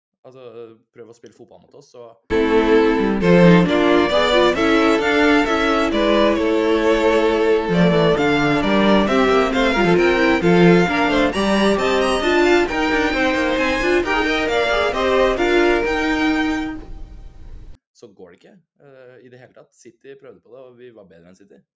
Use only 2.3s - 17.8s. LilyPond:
<<
  \new Staff \with { instrumentName = "violin" } { \time 4/4 \tempo 4 = 133 a'2 c''4 d''4~ | d''4 e''4 f''4 e''4 | d''4 cis''2. | d''4 f''4 d''4 e''4 |
f''4 g''4 f''2 | ais''4 a''8 ais''8 a''4 g''4~ | g''4 gis''4 g''4 f''4 | dis''4 f''4 g''2 | }
  \new Staff \with { instrumentName = "violin" } { \time 4/4 e'2 a'4 f'4 | d''4 a'2. | b'4 a'2.~ | a'2 ais'4 g'4 |
c''8 ais'16 a'16 ais'4 a'4 ais'8 c''8 | d''4 dis''4. f''8 ais'4 | c''2 ais'8 dis''8 d''4 | c''4 ais'2. | }
  \new Staff \with { instrumentName = "viola" } { \time 4/4 c'2 f'8 dis'8 d'4 | gis'8 f'8 e'4 d'4 e'4~ | e'1 | a4 d'2 c'4~ |
c'8 f'4 e'8 f'4 d'4 | g'2 f'4 dis'4~ | dis'4. f'8 g'16 gis'16 ais'4 gis'8 | g'4 f'4 dis'2 | }
  \new Staff \with { instrumentName = "cello" } { \time 4/4 a4. g8 f4 ais4 | b4 cis'4 d'4 cis'4 | gis4 a2. | f8 e8 d4 g4 c'8 ais8 |
a8 g16 f16 c'4 f4 ais8 a8 | g4 c'4 d'4 dis'8 d'8 | c'8 ais8 c'8 d'8 dis'4 ais4 | c'4 d'4 dis'2 | }
>>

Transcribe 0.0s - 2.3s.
Altså, prøv å spille fotball mot oss, så,